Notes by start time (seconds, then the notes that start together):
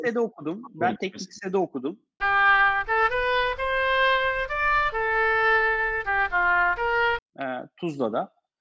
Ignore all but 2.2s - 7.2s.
2.20 G4
2.87 A4
3.10 B4
3.57 C5
4.49 D5
4.92 A4
6.05 G4
6.31 F4
6.77 A#4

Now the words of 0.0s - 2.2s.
lisede okudum. Ben teknik lisede okudum.